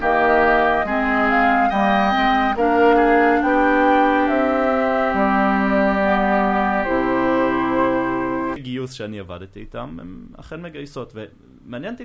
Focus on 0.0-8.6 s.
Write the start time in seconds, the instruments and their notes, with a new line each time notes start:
0.00 bassoon D#3, clarinet A#3, oboe G4, flute D#5
0.84 bassoon G#3, clarinet C4, oboe G#4
1.29 flute F5
1.69 bassoon G3, clarinet A#3, oboe D#5, flute G5
2.11 bassoon G#3, clarinet C4
2.55 bassoon A#3, clarinet D4, oboe A#4, flute F5
2.96 oboe G#4
3.42 bassoon B3, oboe G4, flute G5
4.27 bassoon C4, flute E5
4.70 clarinet C4
5.13 bassoon G3, flute D5
6.00 clarinet B3
6.84 bassoon C3, clarinet E4, flute C5